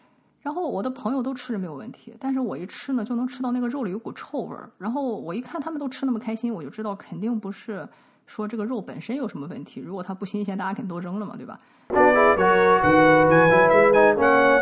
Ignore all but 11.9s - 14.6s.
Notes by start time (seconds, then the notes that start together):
11.90 B3 D4 F#4 D5
12.13 E4 G#4
12.36 F#3 F#4 A#4 C#5
12.81 D#3 B4 F#5
13.28 E3 G#5
13.49 F#3 E4
13.69 G#3 E5
13.92 D#4 G#5
14.16 A#3 C#4 C#5 F#5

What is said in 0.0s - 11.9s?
然后我的朋友都吃着没有问题，但是我一吃呢，就能吃到那个肉里有股臭味儿。然后我一看他们都吃那么开心，我就知道肯定不是说这个肉本身有什么问题。如果它不新鲜，大家肯定都扔了嘛，对吧？